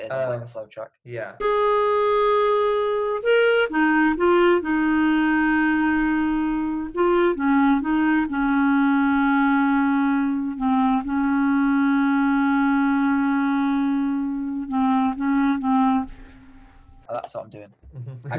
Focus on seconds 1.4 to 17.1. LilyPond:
\new Staff \with { instrumentName = "clarinet" } { \time 4/4 \tempo 4 = 131 gis'1 | ais'4 dis'4 f'4 dis'4~ | dis'1 | f'4 cis'4 dis'4 cis'4~ |
cis'1 | c'4 cis'2.~ | cis'1~ | cis'4 c'4 cis'4 c'4 | }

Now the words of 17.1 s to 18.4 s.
oh, that's what I'm doing. I